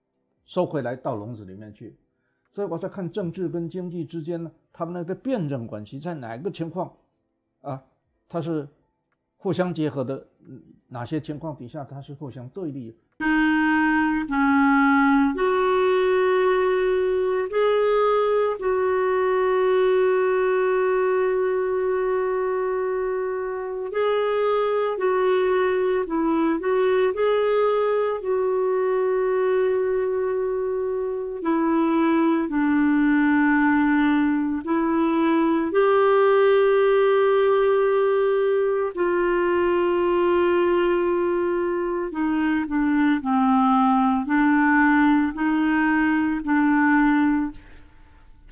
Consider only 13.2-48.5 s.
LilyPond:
\new Staff \with { instrumentName = "clarinet" } { \time 4/4 \tempo 4 = 56 dis'4 cis'4 fis'2 | gis'4 fis'2.~ | fis'2 gis'4 fis'4 | e'8 fis'8 gis'4 fis'2~ |
fis'4 e'4 d'2 | e'4 g'2. | f'2. dis'8 d'8 | c'4 d'4 dis'4 d'4 | }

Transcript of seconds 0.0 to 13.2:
收回来到笼子里面去。所以我在看政治跟经济之间呢，他们那个辩证关系在哪个情况啊？它是互相结合的，哪些情况底下它是互相对立？